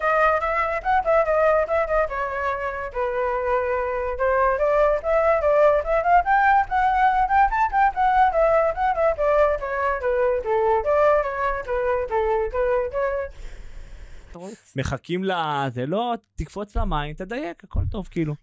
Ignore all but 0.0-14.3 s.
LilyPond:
\new Staff \with { instrumentName = "flute" } { \time 4/4 \tempo 4 = 144 dis''4 e''4 fis''8 e''8 dis''4 | e''8 dis''8 cis''2 b'4~ | b'2 c''4 d''4 | e''4 d''4 e''8 f''8 g''4 |
fis''4. g''8 a''8 g''8 fis''4 | e''4 fis''8 e''8 d''4 cis''4 | b'4 a'4 d''4 cis''4 | b'4 a'4 b'4 cis''4 | }